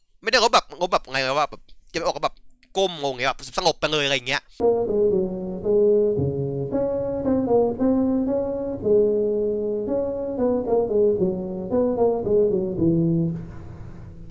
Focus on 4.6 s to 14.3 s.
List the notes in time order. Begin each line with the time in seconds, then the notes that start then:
4.60 A#3
4.87 G#3
5.10 F#3
5.63 G#3
6.17 C#3
6.71 C#4
7.24 C4
7.47 A#3
7.79 C4
8.26 C#4
8.82 G#3
9.86 C#4
10.37 B3
10.67 A#3
10.88 G#3
11.19 F#3
11.70 B3
11.97 A#3
12.24 G#3
12.50 F#3
12.77 E3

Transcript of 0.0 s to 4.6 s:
ไม่ได้งมแบบงมแบบไงว่าแบบเจ็บหน้าอกก็แบบก้มงงเงี้ยแบบสงบไปเลยอะไรเงี้ย